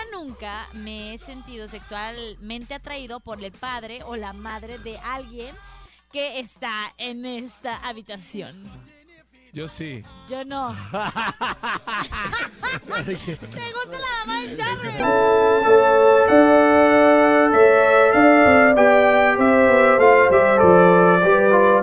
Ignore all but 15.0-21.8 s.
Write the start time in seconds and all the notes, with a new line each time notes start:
15.00 C#4 E4 A4 A5
15.63 A3 A4 C#5
16.27 D4 D5 F#5
17.52 A3 C#5 E5
18.12 D4 D5 F5
18.45 C4
18.76 B3 G4 G5
19.36 C4 C5 E5
19.68 B3
19.97 A3 F4 F5
20.30 G3 G4 E5
20.56 F3 A4 D5
21.22 G3 G4 B4
21.51 F4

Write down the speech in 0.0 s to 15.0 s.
nunca me he sentido sexualmente atraído por el padre o la madre de alguien que está en esta habitación. Yo sí. Yo no. ¿Te gusta la mamá de Es que Charlie?